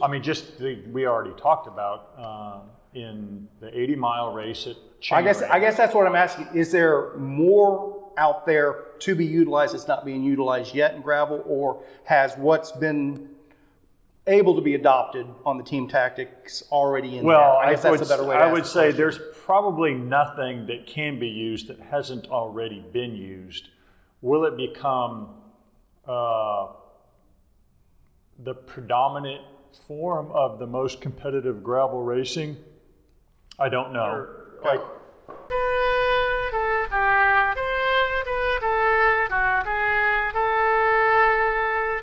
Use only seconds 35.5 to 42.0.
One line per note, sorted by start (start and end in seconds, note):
35.50 36.52 B4
36.52 36.86 A4
36.91 37.55 G4
37.55 38.24 C5
38.26 38.60 B4
38.61 39.29 A4
39.29 39.64 F#4
39.65 40.33 G#4
40.33 42.02 A4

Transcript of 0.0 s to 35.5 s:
I mean, just the, we already talked about um, in the 80 mile race at. I guess I guess that's what I'm asking. Is there more out there to be utilized that's not being utilized yet in gravel, or has what's been able to be adopted on the team tactics already in Well, there? I, guess that's would, a better way. To I would say question. there's probably nothing that can be used that hasn't already been used. Will it become uh, the predominant form of the most competitive gravel racing? I don't know. Like